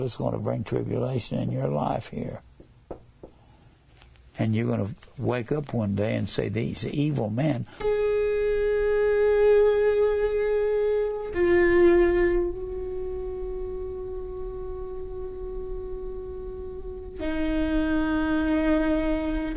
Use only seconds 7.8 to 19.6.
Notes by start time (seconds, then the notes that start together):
7.80 G#4
11.33 F4
12.51 F#4
17.20 D#4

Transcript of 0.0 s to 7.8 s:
that's going to bring tribulation in your life here. And you're going to wake up one day and say, These evil men